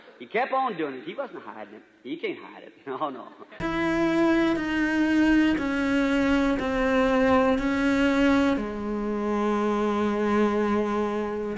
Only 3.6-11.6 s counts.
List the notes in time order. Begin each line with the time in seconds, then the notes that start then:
3.60 E4
4.56 D#4
5.58 C#4
6.59 C4
7.58 C#4
8.56 G#3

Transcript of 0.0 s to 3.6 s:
He kept on doing it. He wasn't hiding it. He can't hide it. No, no.